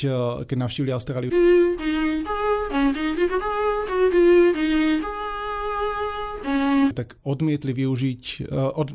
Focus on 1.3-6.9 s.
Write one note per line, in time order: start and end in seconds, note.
1.31 1.78 F4
1.78 2.24 D#4
2.25 2.70 G#4
2.70 2.93 C#4
2.94 3.17 D#4
3.17 3.29 F4
3.29 3.40 F#4
3.40 3.87 G#4
3.88 4.11 F#4
4.11 4.53 F4
4.53 5.00 D#4
5.01 6.41 G#4
6.44 6.90 C#4